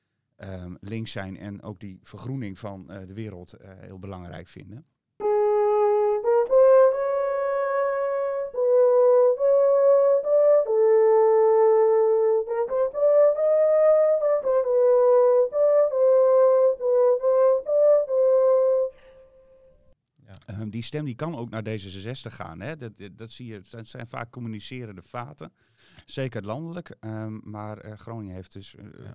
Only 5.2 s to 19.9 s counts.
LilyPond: \new Staff \with { instrumentName = "horn" } { \time 4/4 \tempo 4 = 140 gis'2~ gis'8 ais'8 c''4 | cis''2.~ cis''8. b'16~ | b'4.~ b'16 cis''2 d''16~ | d''8. a'2.~ a'16~ |
a'4 ais'8 c''8 d''4 dis''4~ | dis''4 d''8 c''8 b'2 | d''4 c''2 b'4 | c''4 d''4 c''2 | }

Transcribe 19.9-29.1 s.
Ja. Um, die stem die kan ook naar D66 gaan. Hè? Dat, dat zie je, dat zijn vaak communicerende vaten. Zeker landelijk. Um, maar uh, Groningen heeft dus ja.